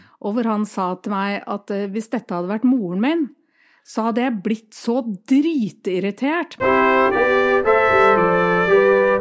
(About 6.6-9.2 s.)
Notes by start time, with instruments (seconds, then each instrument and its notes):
6.60 tuba C4, trombone E4, horn G4, trumpet C5
7.11 tuba B3, trombone G4, trumpet D5
7.64 tuba A3, trombone A4, horn C5, trumpet E5
7.90 tuba G3
8.16 tuba F3, trumpet D5
8.66 tuba G3, trombone G4, horn B4